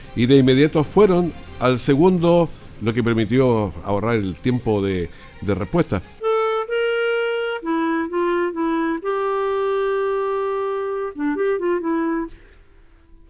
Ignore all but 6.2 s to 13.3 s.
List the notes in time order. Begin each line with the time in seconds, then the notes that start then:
6.20 A4
6.67 A#4
7.62 E4
8.09 F4
8.52 E4
9.02 G4
11.15 D4
11.36 G4
11.58 F4
11.80 E4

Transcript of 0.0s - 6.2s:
y de inmediato fueron al segundo, lo que permitió ahorrar el tiempo de, respuesta.